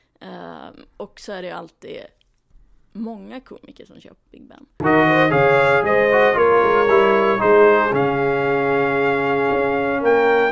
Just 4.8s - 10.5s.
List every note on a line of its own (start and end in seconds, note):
4.80 5.31 D#3
4.80 5.29 F#4
4.80 5.06 A#4
4.80 5.31 D#5
5.07 5.30 C5
5.29 5.81 C#3
5.29 6.07 G#4
5.29 5.82 C#5
5.29 5.83 F5
5.81 6.34 G#3
5.81 6.36 C5
5.81 6.37 D#5
6.12 6.34 F#4
6.34 6.62 A#3
6.34 6.86 F4
6.34 7.40 A#4
6.34 7.40 C#5
6.63 6.88 G#3
6.88 7.40 G3
6.88 7.38 E4
7.38 7.92 G#3
7.38 7.90 D#4
7.38 10.00 G#4
7.38 7.93 C5
7.92 9.48 C#3
7.92 10.52 C#4
7.92 10.03 F5
9.51 10.02 C#4
10.00 10.52 A#3
10.00 10.52 A#4
10.00 10.52 G5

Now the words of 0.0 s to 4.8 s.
Uh, och så är det alltid många komiker som kör på Big Ben.